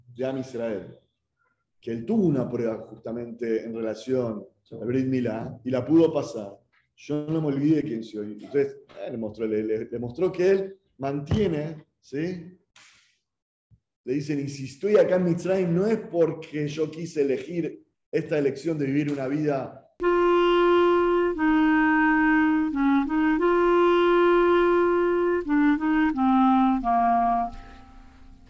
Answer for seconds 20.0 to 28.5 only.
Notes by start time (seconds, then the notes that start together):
20.00 F4
21.35 D#4
22.71 C#4
23.05 D#4
23.38 F4
25.45 D4
25.77 D#4
26.13 C4
26.81 A#3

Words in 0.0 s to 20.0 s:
de Am Israel. Que él tuvo una prueba justamente en relación al Brit Milá y la pudo pasar. Yo no me olvidé quién soy. Entonces, eh, le, mostró, le, le- le mostró que él mantiene, ¿sí? Le dicen, y si estoy acá en Mitzrayim no es porque yo quise elegir esta elección de vivir una vida